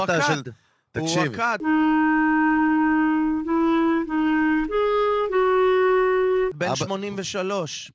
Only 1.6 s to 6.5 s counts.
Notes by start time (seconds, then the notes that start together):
1.60 D#4
3.44 E4
4.05 D#4
4.68 G#4
5.29 F#4